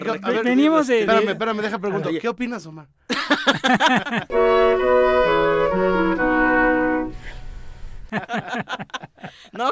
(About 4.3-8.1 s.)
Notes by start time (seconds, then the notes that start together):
4.30 A#3 F#4 C#5 E5
4.78 B3 B4 D#5
5.22 E3 G#4 C#5
5.69 F#3 F#4 A#4
5.94 E4
6.16 B2 D#4 F#4 B4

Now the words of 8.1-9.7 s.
No,